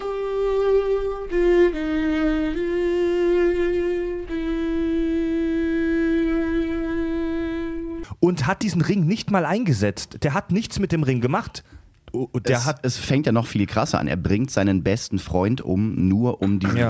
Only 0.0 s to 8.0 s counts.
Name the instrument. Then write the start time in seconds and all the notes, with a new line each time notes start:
viola
0.00 G4
1.30 F4
1.73 D#4
2.54 F4
4.28 E4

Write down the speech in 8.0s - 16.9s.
und hat diesen Ring nicht mal eingesetzt. Der hat nichts mit dem Ring gemacht. Der es, hat es fängt ja noch viel krasser an. Er bringt seinen besten Freund um, nur um diesen Ja.